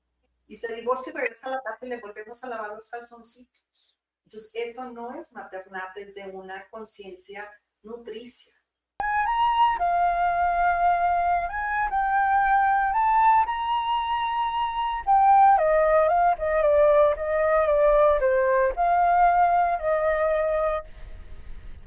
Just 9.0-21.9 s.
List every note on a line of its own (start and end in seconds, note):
9.00 9.25 G#5
9.25 9.78 A#5
9.78 11.49 F5
11.49 11.88 G#5
11.89 12.93 G5
12.93 13.45 A5
13.45 15.03 A#5
15.06 15.57 G5
15.57 16.08 D#5
16.08 16.34 F5
16.38 16.61 D#5
16.61 17.14 D5
17.16 17.67 D#5
17.67 18.19 D5
18.20 18.73 C5
18.76 19.79 F5
19.79 20.84 D#5